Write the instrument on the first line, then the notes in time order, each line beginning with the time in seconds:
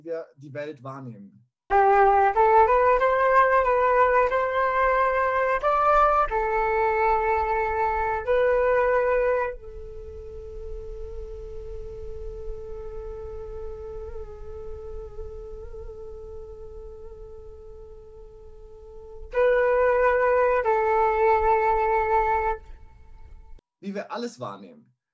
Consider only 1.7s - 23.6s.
flute
1.70 G4
2.35 A4
2.66 B4
2.99 C5
3.64 B4
4.30 C5
5.62 D5
6.29 A4
8.25 B4
9.53 A4
19.33 B4
20.63 A4